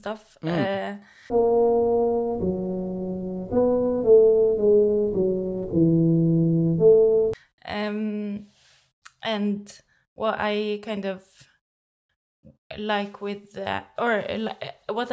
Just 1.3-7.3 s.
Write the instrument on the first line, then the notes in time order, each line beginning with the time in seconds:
tuba
1.30 A#3
2.40 F#3
3.51 B3
4.03 A3
4.57 G#3
5.13 F#3
5.72 E3
6.78 A3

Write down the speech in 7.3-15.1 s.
um, and what I kind of like with the or li- what